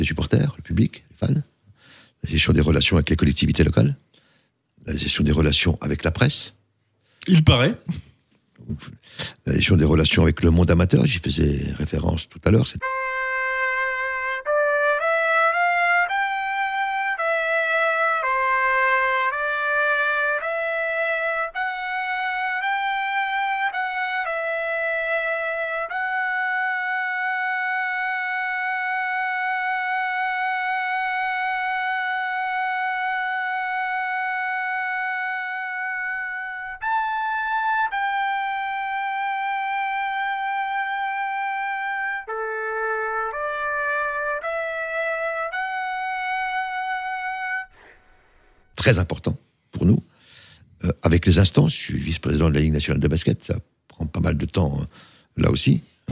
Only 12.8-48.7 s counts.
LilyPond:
\new Staff \with { instrumentName = "trumpet" } { \time 4/4 \tempo 4 = 55 c''4. d''8 e''8 f''8 g''4 | e''4 c''4 d''4 e''4 | fis''4 g''4 fis''8 e''4. | fis''1~ |
fis''1~ | fis''2 a''4 g''4~ | g''2. a'4 | d''4 e''4 fis''2 | }